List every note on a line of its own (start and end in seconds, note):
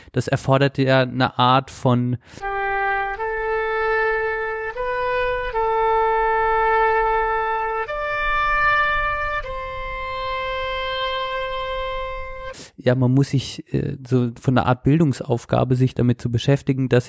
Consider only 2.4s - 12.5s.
2.40 3.17 G4
3.17 4.73 A4
4.75 5.53 B4
5.53 7.87 A4
7.87 9.43 D5
9.43 12.53 C5